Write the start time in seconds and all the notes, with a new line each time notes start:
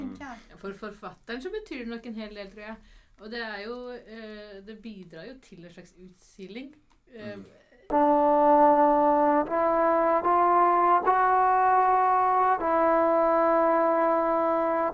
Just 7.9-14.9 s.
7.90 D4
9.46 E4
10.23 F4
11.05 F#4
12.59 E4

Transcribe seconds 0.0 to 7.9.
tenker jeg. For forfatteren så betyr det nok en hel del, tror jeg. Og det er jo eh, Det bidrar jo til en slags utsiling. Eh, mm.